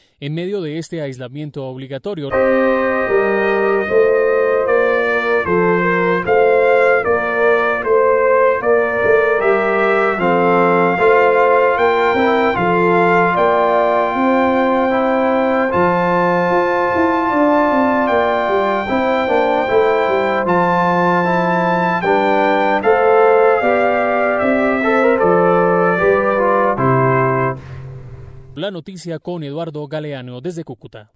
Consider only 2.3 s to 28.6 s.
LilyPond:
<<
  \new Staff \with { instrumentName = "trumpet" } { \time 4/4 \tempo 4 = 76 dis''2. d''4 | c''4 f''4 d''4 c''4 | d''4 e''4 f''2 | g''4 f''4 g''2~ |
g''4 a''2. | g''2. a''4~ | a''4 g''4 f''2 | e''4 d''2 c''4 | }
  \new Staff \with { instrumentName = "horn" } { \time 4/4 c''4 ais'4 c''4. ais'8 | a'8 ais'8 c''4 ais'4 c''4 | ais'2 a'4 c''4 | ais'4 a'4 d''4 c''4~ |
c''2. d''4~ | d''4 c''2.~ | c''4 b'4 c''4 d''4~ | d''8 c''4. b'4 g'4 | }
  \new Staff \with { instrumentName = "trombone" } { \time 4/4 g'2 f'2~ | f'1~ | f'4 g'4 c'4 f'4~ | f'8 e'8 f'2. |
e'4 f'2.~ | f'4 e'8 d'8 e'4 f'4 | e'4 d'4 a'4 g'4~ | g'8 a'16 ais'16 a'4 g'8 f'8 e'4 | }
  \new Staff \with { instrumentName = "tuba" } { \time 4/4 c'4 g4 a4 ais4 | f4 a4 ais4 a4 | ais8 a8 g4 f4 a4 | ais8 c'8 f4 ais4 c'4~ |
c'4 f4 f'8 e'8 d'8 c'8 | ais8 g8 c'8 ais8 a8 g8 f4~ | f4 g4 a4 b4 | c'4 f4 g4 c4 | }
>>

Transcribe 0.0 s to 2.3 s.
en medio de este aislamiento obligatorio.